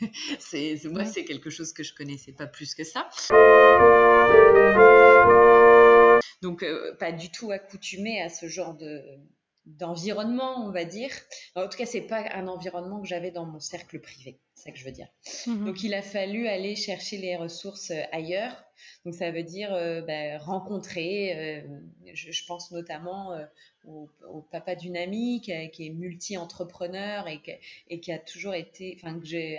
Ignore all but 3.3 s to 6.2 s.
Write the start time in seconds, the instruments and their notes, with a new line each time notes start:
3.30 tuba A3, trombone F4, horn C5, trumpet D#5
3.78 tuba A#3, horn A#4, trumpet D5
4.29 tuba A3, trombone G4
4.52 tuba G3, trumpet D#5
4.74 tuba A3, trombone F4, horn C5, trumpet F5
5.24 tuba A#3, horn A#4, trumpet D5